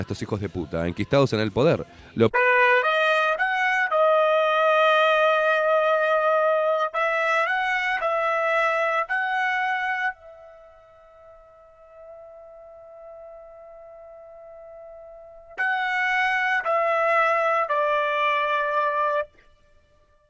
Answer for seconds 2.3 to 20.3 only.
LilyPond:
\new Staff \with { instrumentName = "trumpet" } { \time 4/4 \tempo 4 = 113 b'4 dis''4 fis''4 dis''4~ | dis''1~ | dis''8. e''4 fis''4 e''4~ e''16~ | e''8. fis''2 e''4~ e''16~ |
e''1~ | e''1~ | e''4 fis''2 e''4~ | e''4 d''2. | }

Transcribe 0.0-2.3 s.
estos hijos de puta, enquistados en el poder. Lo